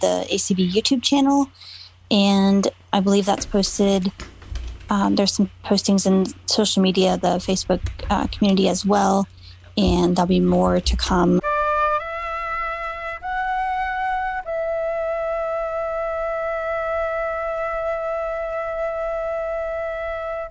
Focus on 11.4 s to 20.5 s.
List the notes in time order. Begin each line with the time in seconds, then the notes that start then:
11.42 D5
11.99 E5
13.21 F#5
14.44 E5